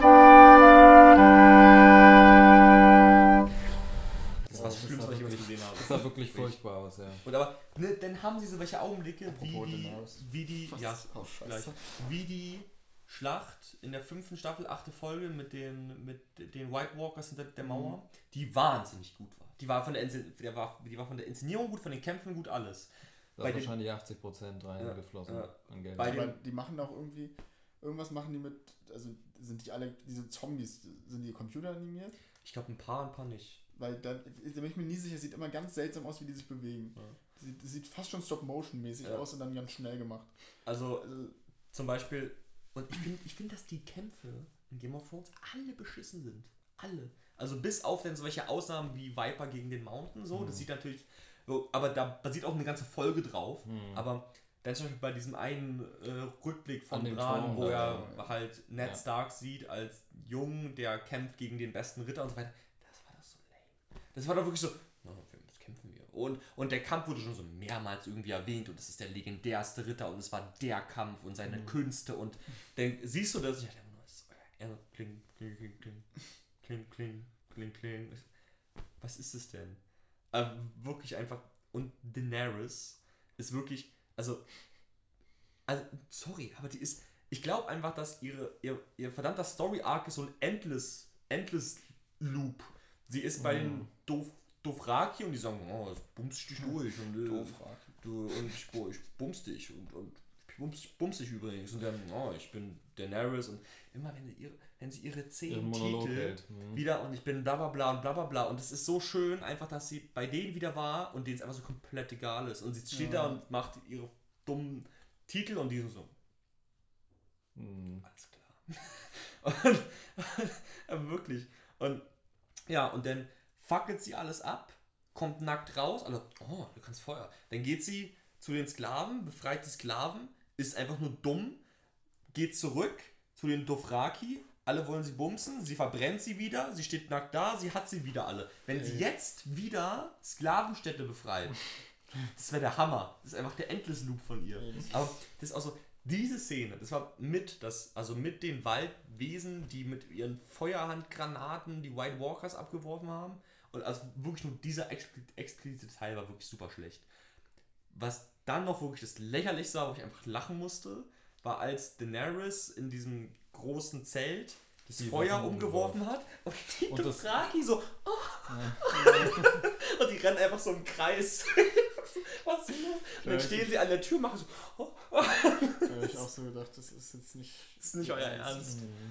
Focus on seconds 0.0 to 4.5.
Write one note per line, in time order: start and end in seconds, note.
0.00 1.15 B3
0.00 3.46 D4
0.00 1.16 D5
0.00 0.59 G5
0.60 1.15 F5
1.15 3.47 G3
1.15 3.46 B4
1.15 3.46 G5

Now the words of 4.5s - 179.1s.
das war das das Schlimmste, war was ich wirklich- gesehen habe. Das sah wirklich furchtbar aus, ja. Und aber, ne, dann haben sie so welche Augenblicke, wie Apropos die, Daenerys. wie die, ja, Oh, scheiße. gleich, wie die Schlacht in der fünften Staffel, achte Folge mit den, mit den White Walkers hinter der Mauer, Mhm. die wahnsinnig gut war. Die war von der, Inszen der war, die war von der Inszenierung gut, von den Kämpfen gut, alles. Da ist den- wahrscheinlich 80% reingeflossen Ja, ja. an Geld. Bei Aber den- die machen auch irgendwie, irgendwas machen die mit, also sind die alle, diese Zombies, sind die computeranimiert? Ich glaube, ein paar, ein paar nicht. Weil da, da bin ich mir nie sicher, sieht immer ganz seltsam aus, wie die sich bewegen. Ja. Sieht, sieht fast schon Stop-Motion-mäßig Ja. aus und dann ganz schnell gemacht. Also, Also, zum Beispiel, und ich finde, ich find, dass die Kämpfe in Game of Thrones alle beschissen sind. Alle. Also bis auf dann solche Ausnahmen wie Viper gegen den Mountain, so, Mhm. das sieht natürlich, aber da basiert auch eine ganze Folge drauf. Hm. Aber dann zum Beispiel bei diesem einen äh, Rückblick von Bran, wo er ja. halt Ned Ja. Stark sieht als Jung, der kämpft gegen den besten Ritter und so weiter. Das war das so lame. Das war doch wirklich so, okay, jetzt kämpfen wir. Und, und der Kampf wurde schon so mehrmals irgendwie erwähnt und das ist der legendärste Ritter und es war der Kampf und Mhm. seine Künste und dann siehst du das, ich dachte immer nur, es ist kling, kling, kling, kling, kling, kling, kling, kling. Was ist es denn? Äh, wirklich einfach. Und Daenerys ist wirklich, also, also, sorry, aber die ist, ich glaube einfach, dass ihre, ihr, ihr verdammter Story-Arc ist so ein Endless, Endless Loop. Sie ist bei den Doof, Dothraki und die sagen, oh, ich bumst dich durch und, äh, du, und ich, boah, ich bums dich und, und ich bums, ich bums dich übrigens und dann, oh, ich bin Daenerys und immer wenn sie ihre, wenn sie ihre zehn Titel hält. Mhm. wieder und ich bin bla bla bla und bla bla bla und es ist so schön einfach, dass sie bei denen wieder war und denen es einfach so komplett egal ist und sie steht da und macht ihre dummen Titel und die sind so, Mhm. alles klar. und, aber wirklich. Und ja, und dann fackelt sie alles ab, kommt nackt raus, alle, oh, du kannst Feuer. Dann geht sie zu den Sklaven, befreit die Sklaven, ist einfach nur dumm, geht zurück zu den Dothraki, alle wollen sie bumsen, sie verbrennt sie wieder, sie steht nackt da, sie hat sie wieder alle. Wenn sie jetzt wieder Sklavenstädte befreit, das wäre der Hammer. Das ist einfach der Endless Loop von ihr. Aber das ist auch so, diese Szene, das war mit das, also mit den Waldwesen, die mit ihren Feuerhandgranaten die White Walkers abgeworfen haben. Und also wirklich nur dieser expli- explizite Teil war wirklich super schlecht. Was dann noch wirklich das lächerlich war, wo ich einfach lachen musste, war als Daenerys in diesem großen Zelt das Die Feuer umgeworfen hat und die Und das- Dothraki so oh. und die rennen einfach so im Kreis. Was ist los? Und dann Ja, stehen sie an der Tür, machen so oh. Da habe ich auch so gedacht, das ist jetzt nicht. Das ist nicht euer Ernst.